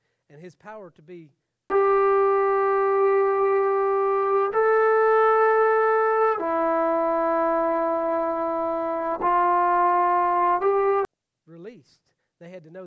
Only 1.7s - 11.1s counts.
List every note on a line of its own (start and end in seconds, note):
1.70 4.51 G4
4.53 6.39 A4
6.39 9.20 E4
9.21 10.61 F4
10.61 11.05 G4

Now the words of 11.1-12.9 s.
released, they had to know